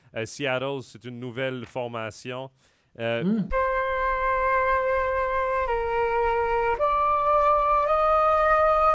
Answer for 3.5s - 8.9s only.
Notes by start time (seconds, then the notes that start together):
3.51 C5
5.67 A#4
6.78 D5
7.86 D#5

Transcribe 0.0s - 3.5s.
Euh, Seattle, c'est une nouvelle formation. Hmm.